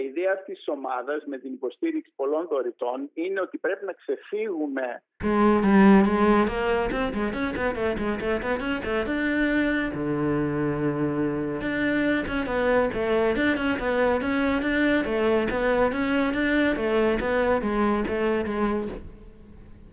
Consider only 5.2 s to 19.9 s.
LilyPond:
\new Staff \with { instrumentName = "cello" } { \time 4/4 \tempo 4 = 140 gis4 g4 gis4 ais4 | c'8 gis8 cis'8 b8 a8 gis8 a8 b8 | cis'8 a8 d'2 d4~ | d2. d'4~ |
d'8 cis'8 b4 a4 d'8 cis'8 | b4 cis'4 d'4 a4 | b4 cis'4 d'4 a4 | b4 gis4 a4 gis4 | }